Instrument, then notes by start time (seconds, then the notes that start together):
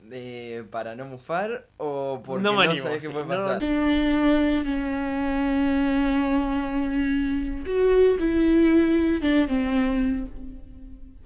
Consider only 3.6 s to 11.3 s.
viola
3.60 D4
4.64 C#4
7.66 F#4
8.19 E4
9.21 D4
9.47 C4